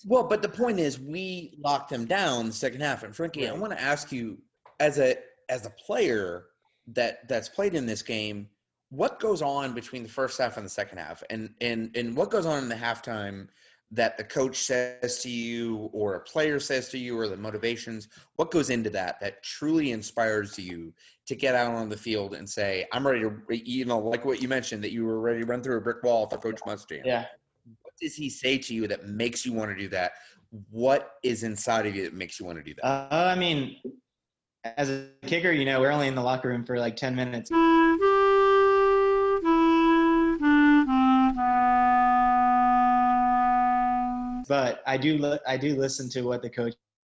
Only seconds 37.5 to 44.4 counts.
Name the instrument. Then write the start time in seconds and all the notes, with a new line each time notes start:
clarinet
37.50 E4
37.98 G4
39.41 E4
40.39 D4
40.85 C4
41.34 B3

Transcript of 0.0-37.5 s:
Well, but the point is we locked them down the second half. And Frankie, right. I want to ask you as a as a player that that's played in this game, what goes on between the first half and the second half? And and and what goes on in the halftime that the coach says to you or a player says to you or the motivations what goes into that that truly inspires you to get out on the field and say i'm ready to you know like what you mentioned that you were ready to run through a brick wall for coach Muschamp yeah. What does he say to you that makes you want to do that? What is inside of you that makes you want to do that? Uh, i mean as a kicker you know we're only in the locker room for like 10 minutes